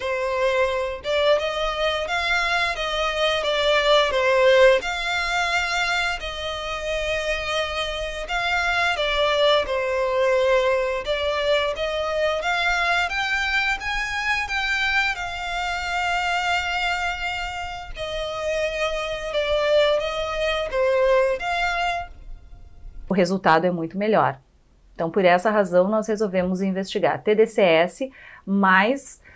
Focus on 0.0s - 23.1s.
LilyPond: \new Staff \with { instrumentName = "violin" } { \time 4/4 \tempo 4 = 87 c''4. d''8 dis''4 f''4 | dis''4 d''4 c''4 f''4~ | f''4 dis''2. | f''4 d''4 c''2 |
d''4 dis''4 f''4 g''4 | gis''4 g''4 f''2~ | f''2 dis''2 | d''4 dis''4 c''4 f''4 | }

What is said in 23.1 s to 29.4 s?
resultado é muito melhor. Então, por essa razão, nós resolvemos investigar TDCS mais